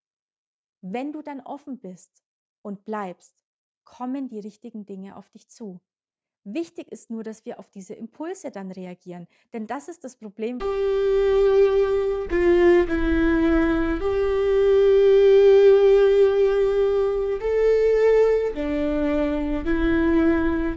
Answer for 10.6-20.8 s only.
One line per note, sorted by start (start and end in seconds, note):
10.60 12.28 G4
12.30 12.86 F4
12.87 14.00 E4
14.00 17.39 G4
17.40 18.53 A4
18.53 19.65 D4
19.65 20.77 E4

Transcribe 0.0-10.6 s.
Wenn du dann offen bist und bleibst, kommen die richtigen Dinge auf dich zu. Wichtig ist nur, dass wir auf diese Impulse dann reagieren, denn das ist das Problem,